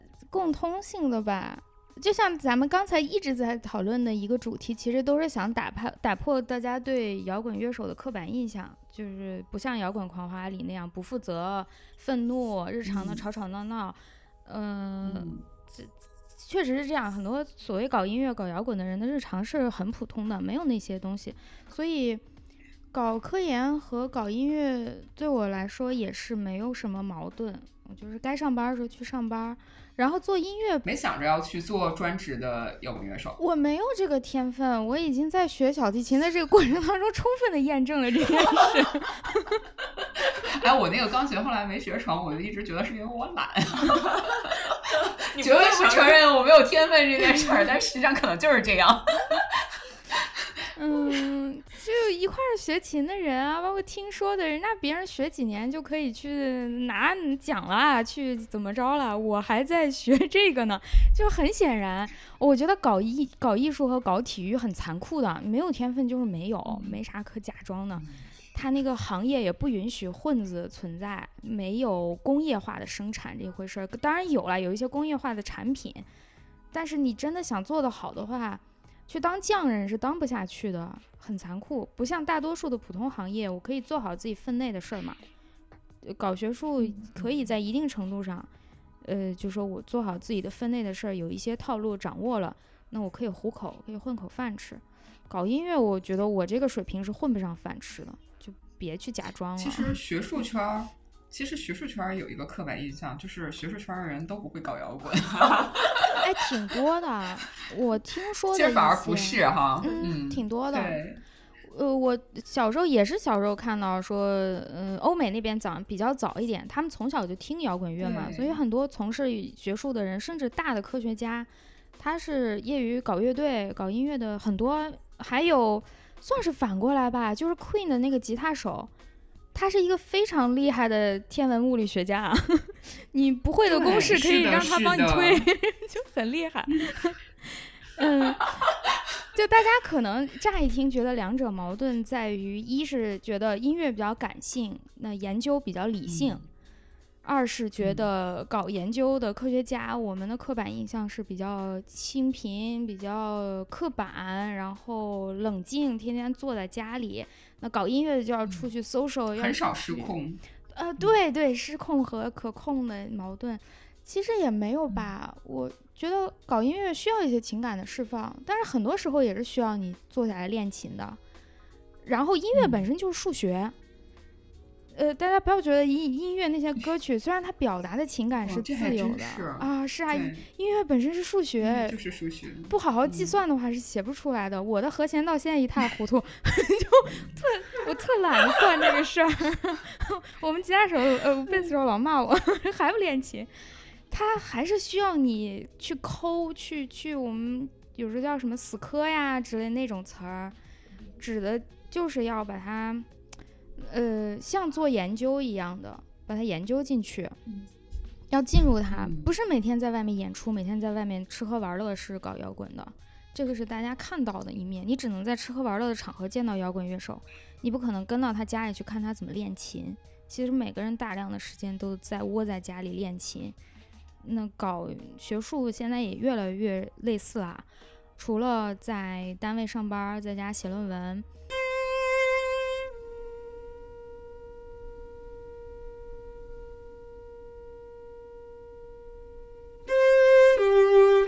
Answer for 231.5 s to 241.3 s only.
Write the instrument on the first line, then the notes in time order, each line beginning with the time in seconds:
violin
231.50 C5
232.89 A#4
239.88 C5
240.57 G4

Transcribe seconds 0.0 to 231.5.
共通性的吧。就像咱们刚才一直在讨论的一个主题，其实都是想打破打破大家对摇滚乐手的刻板印象，就是不像《摇滚狂花》里那样不负责、愤怒、日常的吵吵闹闹。嗯，这确实是这样。很多所谓搞音乐、搞摇滚的人的日常是很普通的，没有那些东西。所以，搞科研和搞音乐对我来说也是没有什么矛盾。我就是该上班的时候去上班。然后做音乐，没想着要去做专职的摇滚乐手。我没有这个天分，我已经在学小提琴的这个过程当中充分的验证了这件事。哎，我那个钢琴后来没学成，我就一直觉得是因为我懒，绝对不承认我没有天分这件事儿，但实际上可能就是这样。嗯，就一块儿学琴的人啊，包括听说的人，那别人学几年就可以去拿奖了，去怎么着了？我还在学这个呢，就很显然，我觉得搞艺搞艺术和搞体育很残酷的，没有天分就是没有，没啥可假装的。他那个行业也不允许混子存在，没有工业化的生产这回事儿。当然有了，有一些工业化的产品，但是你真的想做得好的话。去当匠人是当不下去的，很残酷。不像大多数的普通行业，我可以做好自己分内的事儿嘛。搞学术可以在一定程度上，呃，就说我做好自己的分内的事儿，有一些套路掌握了，那我可以糊口，可以混口饭吃。搞音乐，我觉得我这个水平是混不上饭吃的，就别去假装了。其实学术圈儿。其实学术圈有一个刻板印象，就是学术圈的人都不会搞摇滚。哎，挺多的，我听说的。其实反而不是哈，嗯，挺多的。对，呃，我小时候也是小时候看到说，嗯，欧美那边早比较早一点，他们从小就听摇滚乐嘛，所以很多从事学术的人，甚至大的科学家，他是业余搞乐队、搞音乐的很多，还有 算是反过来吧，就是 Queen 的那个吉他手。他是一个非常厉害的天文物理学家，你不会的公式可以让他帮你推，就很厉害。嗯，就大家可能乍一听觉得两者矛盾在于，一是觉得音乐比较感性，那研究比较理性。二是觉得搞研究的科学家，我们的刻板印象是比较清贫、比较刻板，然后冷静，天天坐在家里。那搞音乐的就要出去 social，很少失控。呃，对对，失控和可控的矛盾，其实也没有吧。我觉得搞音乐需要一些情感的释放，但是很多时候也是需要你坐下来练琴的。然后音乐本身就是数学。呃，大家不要觉得音音乐那些歌曲，虽然它表达的情感是自由的啊，是啊，音乐本身是数学，就是数学，不好好计算的话是写不出来的。我的和弦到现在一塌糊涂， 就特我特懒得算这个事儿。我们吉他手呃贝斯手老骂我还不练琴，他还是需要你去抠去去，我们有时候叫什么死磕呀之类那种词儿，指的就是要把它。呃，像做研究一样的，把它研究进去，要进入它，不是每天在外面演出，每天在外面吃喝玩乐是搞摇滚的，这个是大家看到的一面。你只能在吃喝玩乐的场合见到摇滚乐手，你不可能跟到他家里去看他怎么练琴。其实每个人大量的时间都在窝在家里练琴。那搞学术现在也越来越类似啦，除了在单位上班，在家写论文。